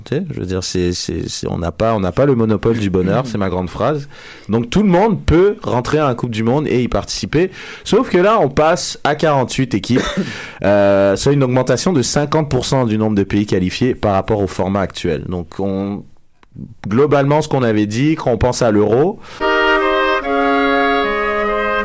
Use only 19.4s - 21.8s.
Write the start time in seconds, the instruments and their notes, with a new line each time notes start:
19.40 bassoon D#4, clarinet G4, oboe A#4, flute D#5
19.81 oboe C5
20.20 bassoon C#4, clarinet G#4, oboe C#5, flute F5
21.03 bassoon G#3, flute D#5
21.47 oboe C5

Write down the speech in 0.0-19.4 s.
Tu sais, je veux dire, c'est, c'est, c'est- on n'a pas, on n'a pas le monopole du bonheur, c'est ma grande phrase. Donc tout le monde peut rentrer à la Coupe du Monde et y participer. Sauf que là, on passe à 48 équipes. Euh, c'est une augmentation de 50% du nombre de pays qualifiés par rapport au format actuel. Donc on globalement ce qu'on avait dit quand on pense à l'euro